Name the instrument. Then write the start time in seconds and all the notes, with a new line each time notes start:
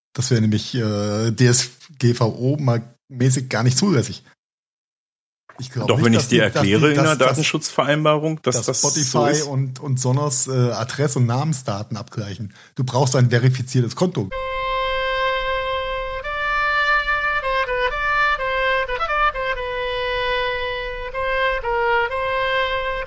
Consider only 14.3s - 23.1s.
oboe
14.31 C5
16.23 D5
17.42 C5
17.66 B4
17.90 D5
18.38 C5
18.88 B4
18.98 E5
19.08 D5
19.34 C5
19.55 B4
21.13 C5
21.62 A#4
22.09 C5